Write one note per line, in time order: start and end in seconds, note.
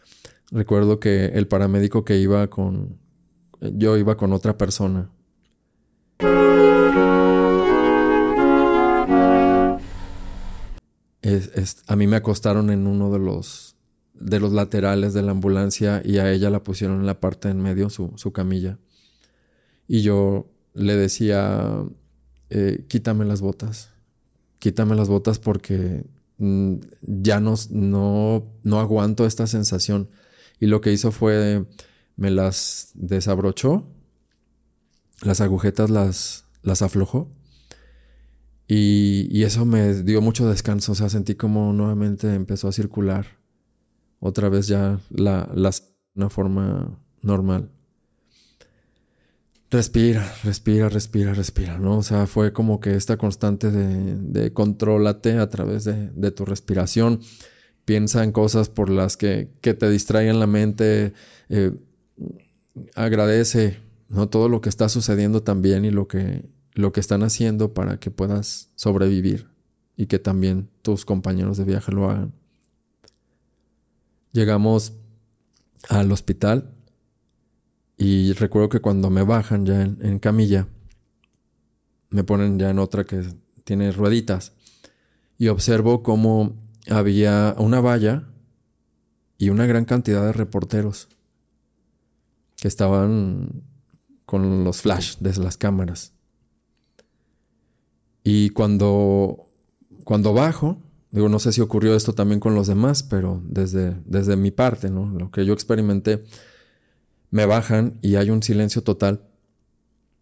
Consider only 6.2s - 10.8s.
6.20 6.92 F3
6.20 7.63 C#4
6.20 6.92 G#4
6.20 6.55 C#5
6.55 6.90 B4
6.93 7.65 F#3
6.93 8.35 F#4
6.93 7.62 A#4
7.62 8.35 B2
7.62 8.33 D#4
7.62 9.03 G#4
8.33 9.05 C#3
8.33 8.69 C#4
8.33 9.06 F4
8.71 9.07 B3
9.03 9.77 F#2
9.03 9.78 A#3
9.03 9.78 C#4
9.03 9.75 F#4